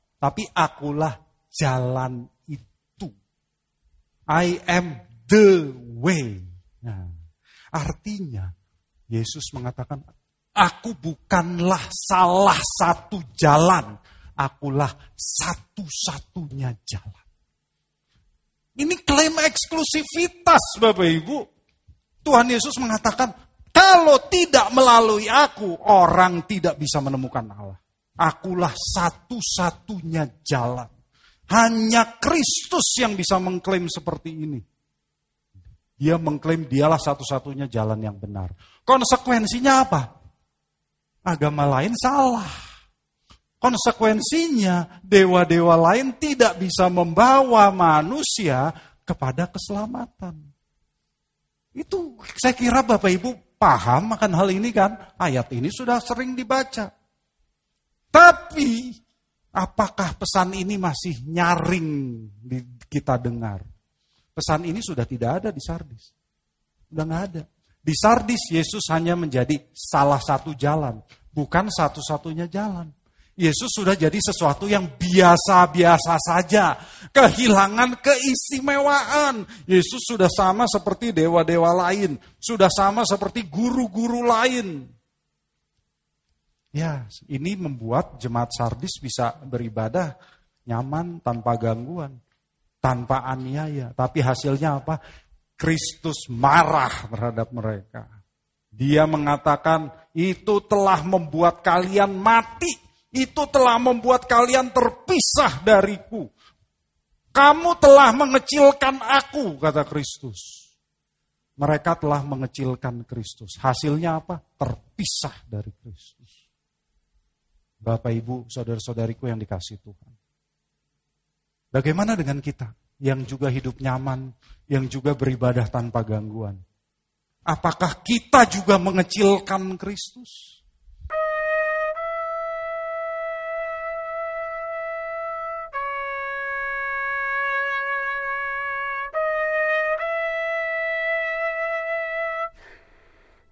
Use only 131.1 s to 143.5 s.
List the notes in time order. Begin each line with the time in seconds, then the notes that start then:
131.10 D#5
131.94 E5
135.72 C#5
139.13 D#5
139.98 E5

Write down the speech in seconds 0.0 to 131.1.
tapi akulah jalan itu. I am the way. Nah, Artinya, Yesus mengatakan, aku bukanlah salah satu jalan, akulah satu-satunya jalan. Ini klaim eksklusivitas Bapak Ibu. Tuhan Yesus mengatakan, kalau tidak melalui aku, orang tidak bisa menemukan Allah. Akulah satu-satunya jalan. Hanya Kristus yang bisa mengklaim seperti ini. Dia mengklaim dialah satu-satunya jalan yang benar. Konsekuensinya apa? Agama lain salah. Konsekuensinya dewa-dewa lain tidak bisa membawa manusia kepada keselamatan. Itu saya kira Bapak Ibu paham akan hal ini kan? Ayat ini sudah sering dibaca. Tapi apakah pesan ini masih nyaring kita dengar? Pesan ini sudah tidak ada di Sardis. Sudah nggak ada. Di Sardis Yesus hanya menjadi salah satu jalan, bukan satu-satunya jalan. Yesus sudah jadi sesuatu yang biasa-biasa saja. Kehilangan keistimewaan. Yesus sudah sama seperti dewa-dewa lain. Sudah sama seperti guru-guru lain. Ya, ini membuat jemaat Sardis bisa beribadah nyaman tanpa gangguan tanpa aniaya. Tapi hasilnya apa? Kristus marah terhadap mereka. Dia mengatakan, itu telah membuat kalian mati. Itu telah membuat kalian terpisah dariku. Kamu telah mengecilkan aku, kata Kristus. Mereka telah mengecilkan Kristus. Hasilnya apa? Terpisah dari Kristus. Bapak, Ibu, saudara-saudariku yang dikasih Tuhan. Bagaimana dengan kita? yang juga hidup nyaman, yang juga beribadah tanpa gangguan. Apakah kita juga mengecilkan Kristus?